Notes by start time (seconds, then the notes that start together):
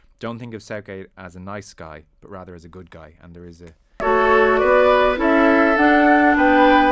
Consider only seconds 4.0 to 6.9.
4.00 A3 F#4 A4 C#5
4.57 B3 B4 D5
5.16 C#4 E4 A4 E5
5.76 D4 F#5
6.36 B3 B4 G5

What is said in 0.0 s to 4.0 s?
Don't think of Southgate as a nice guy, but rather as a good guy. And there is a